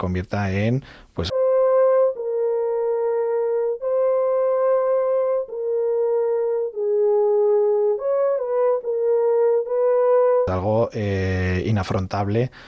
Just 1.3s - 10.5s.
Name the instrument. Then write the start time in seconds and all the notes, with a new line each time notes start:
horn
1.30 C5
2.15 A#4
3.80 C5
5.48 A#4
6.73 G#4
7.98 C#5
8.38 B4
8.83 A#4
9.65 B4